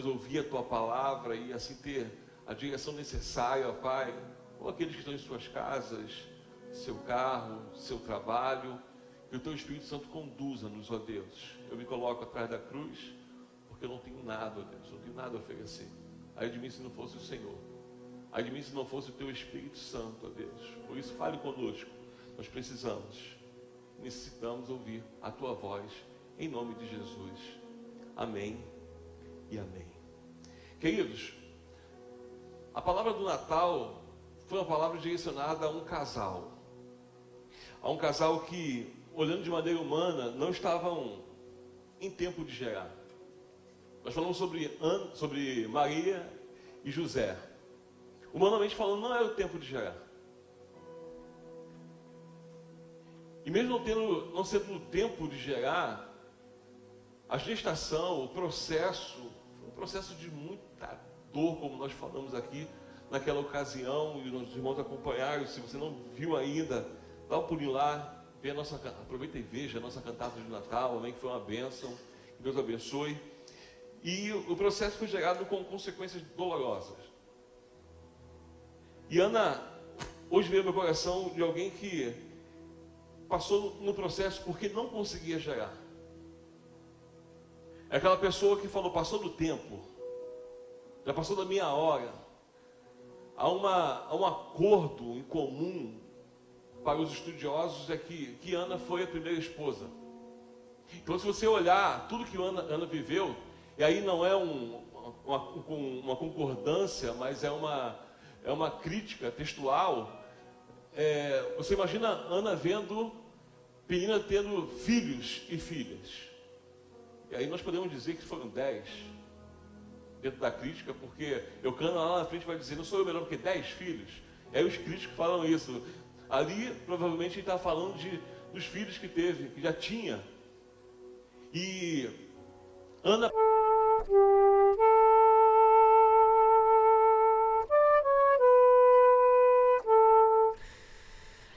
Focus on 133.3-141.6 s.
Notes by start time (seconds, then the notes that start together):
133.30 A4
134.06 G4
134.76 A4
137.68 D5
138.02 C#5
138.37 B4
139.83 A4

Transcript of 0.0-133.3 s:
ouvir a tua palavra e assim ter a direção necessária, ó Pai, ou aqueles que estão em suas casas, seu carro, seu trabalho, que o teu Espírito Santo conduza-nos, ó Deus. Eu me coloco atrás da cruz, porque eu não tenho nada, ó Deus, não tenho nada a oferecer. Aí de mim se não fosse o Senhor. Aí de mim se não fosse o teu Espírito Santo, ó Deus. Por isso fale conosco. Nós precisamos, necessitamos ouvir a tua voz, em nome de Jesus. Amém e amém. Queridos, a palavra do Natal foi uma palavra direcionada a um casal. A um casal que, olhando de maneira humana, não estavam em tempo de gerar. Nós falamos sobre, sobre Maria e José. Humanamente falando, não era o tempo de gerar. E mesmo não, tendo, não sendo o tempo de gerar, a gestação, o processo um processo de muita dor, como nós falamos aqui naquela ocasião, e os irmãos acompanharam. Se você não viu ainda, dá um pulinho lá, vê a nossa, aproveita e veja a nossa cantata de Natal, amém, que foi uma bênção, que Deus abençoe. E o processo foi gerado com consequências dolorosas. E Ana, hoje veio meu coração de alguém que passou no processo porque não conseguia gerar. É aquela pessoa que falou, passou do tempo, já passou da minha hora. Há, uma, há um acordo em comum para os estudiosos é que, que Ana foi a primeira esposa. Então, se você olhar tudo que Ana, Ana viveu, e aí não é um, uma, uma, concordância, mas é uma, é uma crítica textual. É, você imagina Ana vendo Penina tendo filhos e filhas. E aí nós podemos dizer que foram dez dentro da crítica, porque Eucana lá na frente vai dizer, não sou eu melhor do que dez filhos. E aí os críticos falam isso. Ali, provavelmente, ele está falando de, dos filhos que teve, que já tinha. E Ana